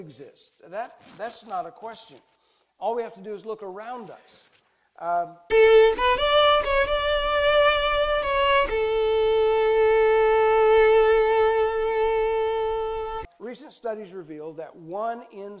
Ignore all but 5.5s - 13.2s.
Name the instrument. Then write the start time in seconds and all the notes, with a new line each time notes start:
violin
5.50 A4
5.97 B4
6.17 D5
6.64 C#5
6.87 D5
8.22 C#5
8.69 A4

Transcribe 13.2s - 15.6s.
Recent studies reveal that one in